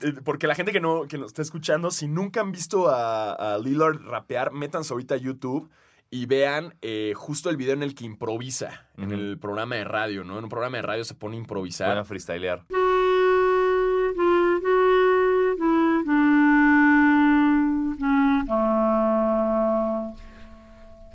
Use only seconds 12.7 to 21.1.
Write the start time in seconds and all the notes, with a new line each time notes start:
12.70 F#4
14.14 F4
14.60 F#4
15.56 E4
16.04 D4
17.97 C#4
18.46 A3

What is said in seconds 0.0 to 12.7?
eh, porque la gente que no que nos está escuchando, si nunca han visto a, a Lillard rapear, métanse ahorita a YouTube y vean eh, justo el video en el que improvisa en el programa de radio, ¿no? En un programa de radio se pone a improvisar Buena freestylear.